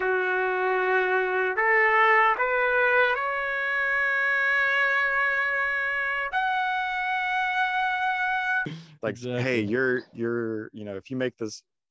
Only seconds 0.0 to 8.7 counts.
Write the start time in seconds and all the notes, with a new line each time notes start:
0.00 F#4
1.56 A4
2.38 B4
3.15 C#5
6.32 F#5